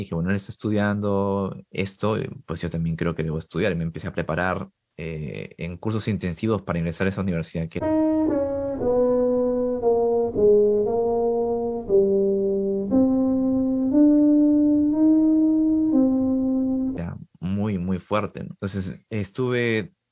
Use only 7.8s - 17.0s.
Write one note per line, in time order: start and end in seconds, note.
7.80 8.28 D#4
8.28 8.79 C#4
8.80 9.82 B3
9.82 10.32 A#3
10.36 10.85 G#3
10.85 11.87 A#3
11.88 12.89 G3
12.91 13.91 C4
13.91 14.92 D4
14.92 15.92 D#4
15.92 16.93 C4